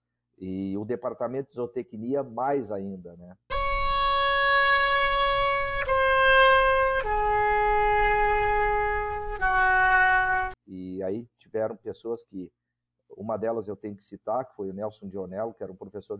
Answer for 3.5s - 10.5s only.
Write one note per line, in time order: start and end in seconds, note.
3.50 5.85 C#5
5.86 7.03 C5
7.03 9.39 G#4
9.39 10.54 F#4